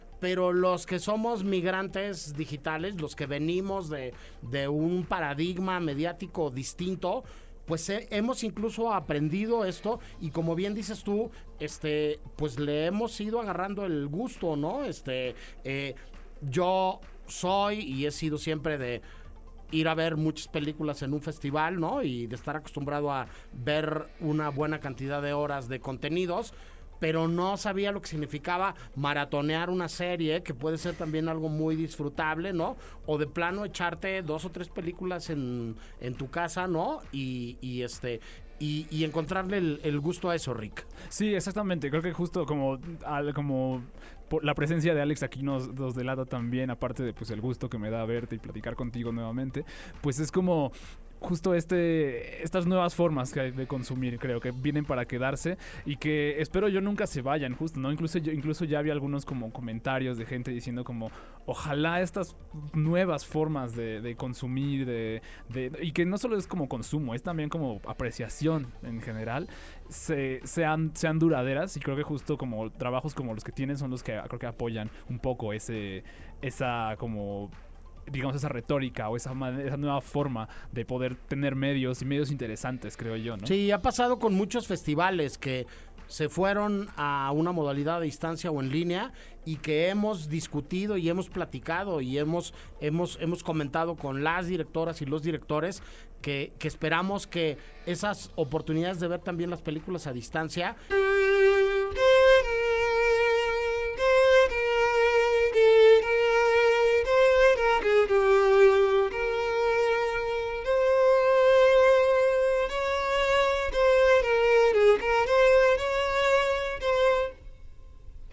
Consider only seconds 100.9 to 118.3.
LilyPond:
\new Staff \with { instrumentName = "violin" } { \time 4/4 \tempo 4 = 117 g'2 c''4 ais'4~ | ais'2 c''4 ais'4~ | ais'4 a'4 ais'2 | c''4 ais'8 gis'8 g'2 |
ais'2. c''4~ | c''2. cis''4~ | cis''4 c''4 ais'4 gis'8 ais'8 | c''4 cis''2 c''4 | }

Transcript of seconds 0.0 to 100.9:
pero los que somos migrantes digitales, los que venimos de, de un paradigma mediático distinto, pues hemos incluso aprendido esto y como bien dices tú, este, pues le hemos ido agarrando el gusto, ¿no? Este, eh, yo soy y he sido siempre de ir a ver muchas películas en un festival, ¿no? Y de estar acostumbrado a ver una buena cantidad de horas de contenidos pero no sabía lo que significaba maratonear una serie, que puede ser también algo muy disfrutable, ¿no? O de plano echarte dos o tres películas en, en tu casa, ¿no? Y, y este, y, encontrarle el, gusto a eso, Rick. Sí, exactamente. Creo que justo como, como la presencia de Alex aquí nos, nos, delata también, aparte de pues el gusto que me da verte y platicar contigo nuevamente, pues es como justo este, estas nuevas formas que hay de consumir, creo que vienen para quedarse y que espero yo nunca se vayan, justo, ¿no? Incluso, yo, incluso ya había algunos como comentarios de gente diciendo como, ojalá estas nuevas formas de, consumir, de, y que no solo es como consumo, es también como apreciación en general, se, sean, sean duraderas y creo que justo como trabajos como los que tienen son los que creo que apoyan un poco ese, esa como digamos, esa retórica o esa, esa nueva forma de poder tener medios y medios interesantes, creo yo, ¿no? Sí, ha pasado con muchos festivales que se fueron a una modalidad de distancia o en línea y que hemos discutido y hemos platicado y hemos, hemos, hemos comentado con las directoras y los directores que, esperamos que esas oportunidades de ver también las películas a distancia